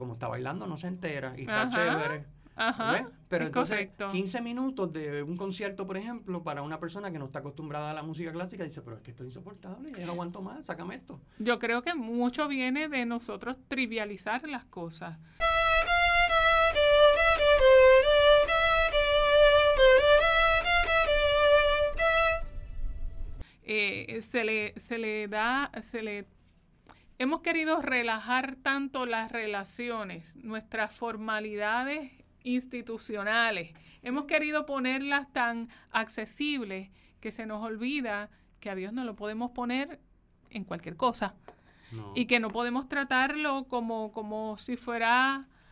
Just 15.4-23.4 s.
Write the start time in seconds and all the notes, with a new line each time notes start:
15.40 E5
15.86 F5
16.29 E5
16.74 D5
17.16 E5
17.38 D5
17.59 C5
18.02 D5
18.47 E5
18.91 D5
19.77 C5
19.98 D5
20.20 E5
20.64 F5
20.86 E5
21.06 D5
21.98 E5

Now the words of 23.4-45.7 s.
Eh, se, le, se le da, se le... Hemos querido relajar tanto las relaciones, nuestras formalidades institucionales. Hemos querido ponerlas tan accesibles que se nos olvida que a Dios no lo podemos poner en cualquier cosa. Y que no podemos tratarlo como, como si fuera